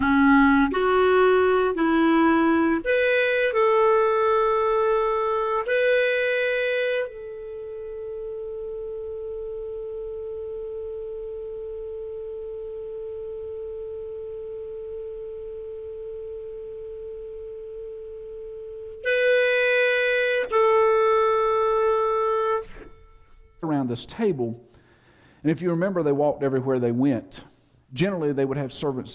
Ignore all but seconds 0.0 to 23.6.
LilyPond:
\new Staff \with { instrumentName = "clarinet" } { \time 4/4 \tempo 4 = 85 cis'4 fis'4. e'4. | b'4 a'2. | b'2 a'2~ | a'1~ |
a'1~ | a'1~ | a'2. b'4~ | b'4 a'2. | }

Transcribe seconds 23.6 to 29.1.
around this table. And if you remember, they walked everywhere they went. Generally, they would have servants